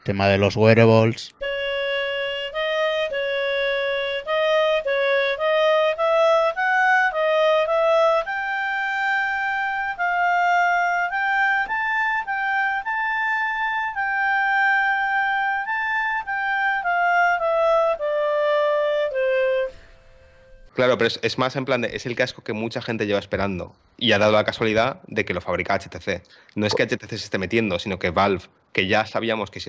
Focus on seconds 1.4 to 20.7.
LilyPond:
\new Staff \with { instrumentName = "clarinet" } { \time 4/4 \tempo 4 = 105 cis''2 dis''4 cis''4~ | cis''4 dis''4 cis''4 dis''4 | e''4 fis''4 dis''4 e''4 | g''2. f''4~ |
f''4 g''4 a''4 g''4 | a''2 g''2~ | g''4 a''4 g''4 f''4 | e''4 d''2 c''4 | }